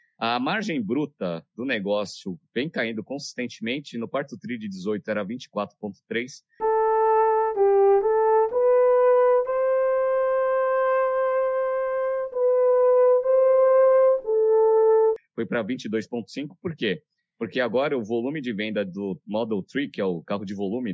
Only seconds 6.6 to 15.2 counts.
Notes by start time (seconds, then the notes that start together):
6.60 A4
7.55 G4
8.01 A4
8.51 B4
9.45 C5
12.32 B4
13.23 C5
14.24 A4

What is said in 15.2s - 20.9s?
foi para 22,5. Por quê? Porque agora o volume de venda do Model 3, que é o carro de volume